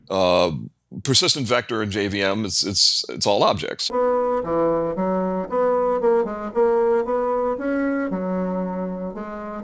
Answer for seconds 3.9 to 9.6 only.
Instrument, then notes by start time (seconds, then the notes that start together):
bassoon
3.90 B3
4.43 E3
4.95 F#3
5.49 B3
6.00 A#3
6.24 G#3
6.54 A#3
7.04 B3
7.58 C#4
8.10 F#3
9.14 G#3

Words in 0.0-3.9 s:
Uh, persistent vector in JVM it's it's it's all objects.